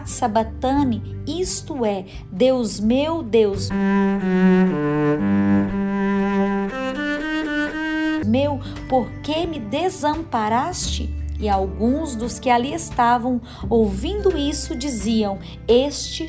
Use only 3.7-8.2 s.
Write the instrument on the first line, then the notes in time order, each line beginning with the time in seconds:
cello
3.70 G3
4.20 F#3
4.70 D3
5.18 G2
5.69 G3
6.70 C4
6.95 D4
7.20 D#4
7.45 D4
7.71 D#4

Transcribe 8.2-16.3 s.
meu, por que me desamparaste? E alguns dos que ali estavam, ouvindo isso, diziam: Este